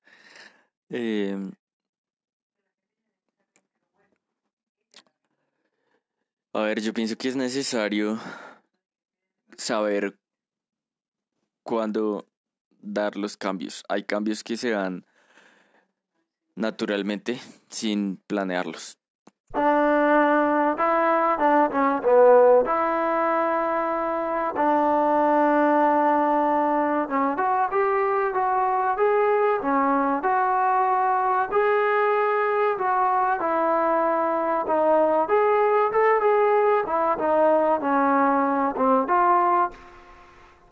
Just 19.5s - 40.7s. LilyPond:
\new Staff \with { instrumentName = "trombone" } { \time 4/4 \tempo 4 = 95 d'2 e'4 d'8 cis'8 | b4 e'2. | d'1 | cis'8 fis'8 g'4 fis'4 gis'4 |
cis'4 fis'2 gis'4~ | gis'4 fis'4 e'2 | dis'4 gis'4 a'8 gis'4 e'8 | dis'4 cis'4. c'8 f'4 | }